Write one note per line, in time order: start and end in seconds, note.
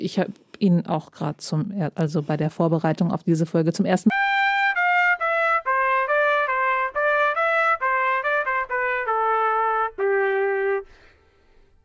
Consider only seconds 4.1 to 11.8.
4.10 4.75 G5
4.75 5.18 F5
5.19 5.63 E5
5.65 6.07 C5
6.07 6.47 D5
6.47 6.91 C5
6.94 7.35 D5
7.35 7.78 E5
7.81 8.23 C5
8.23 8.44 D5
8.45 8.67 C5
8.69 9.06 B4
9.06 9.93 A4
9.98 10.85 G4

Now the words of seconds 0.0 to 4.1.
Ich habe ihn auch gerade zum, also bei der Vorbereitung auf diese Folge zum ersten